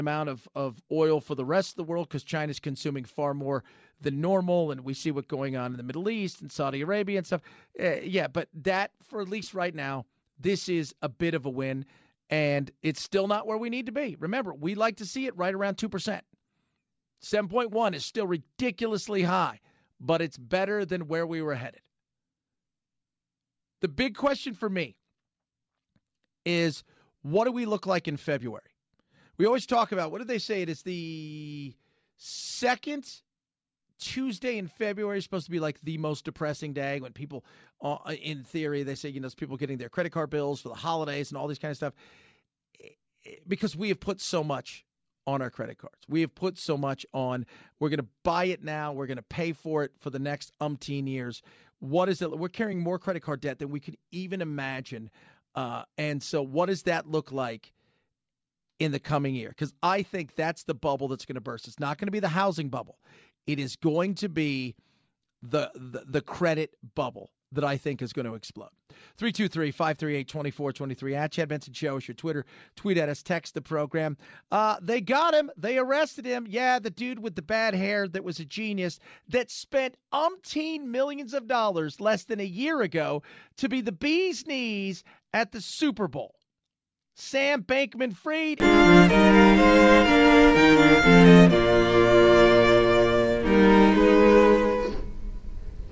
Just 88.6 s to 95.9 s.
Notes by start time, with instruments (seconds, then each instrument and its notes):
88.60 cello G#3, viola D4, violin F4 F5
88.85 cello F3
89.07 cello G3, viola D#4, violin A#4 D#5
89.34 violin F5
89.56 cello G#3, violin C5
90.04 cello A#3, viola D4, violin A#4
90.55 cello D#3, viola D#4, violin G5
90.75 viola D4, violin F5
91.03 cello F3, viola C4, violin A4
91.24 violin D#5
91.49 cello A#2, viola A#3, violin F4 D5
93.41 cello G3, violin D#4 A#4
93.91 viola G#3, cello G#3, violin B4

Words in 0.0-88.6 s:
amount of, of oil for the rest of the world because China's consuming far more than normal, and we see what's going on in the Middle East and Saudi Arabia and stuff. Uh, yeah, but that for at least right now, this is a bit of a win and it's still not where we need to be. Remember, we like to see it right around 2%. 7.1 is still ridiculously high, but it's better than where we were headed. The big question for me is what do we look like in February? We always talk about what did they say? It is the second Tuesday in February is supposed to be like the most depressing day when people, uh, in theory, they say, you know, people getting their credit card bills for the holidays and all these kind of stuff. Because we have put so much on our credit cards. We have put so much on. We're going to buy it now. We're going to pay for it for the next umpteen years. What is it? We're carrying more credit card debt than we could even imagine. Uh, and so, what does that look like in the coming year? Because I think that's the bubble that's going to burst. It's not going to be the housing bubble. It is going to be the, the, the credit bubble that I think is going to explode. 323 538 2423 at Chad Benson Show is your Twitter. Tweet at us, text the program. Uh, they got him. They arrested him. Yeah, the dude with the bad hair that was a genius that spent umpteen millions of dollars less than a year ago to be the bee's knees at the Super Bowl. Sam Bankman Fried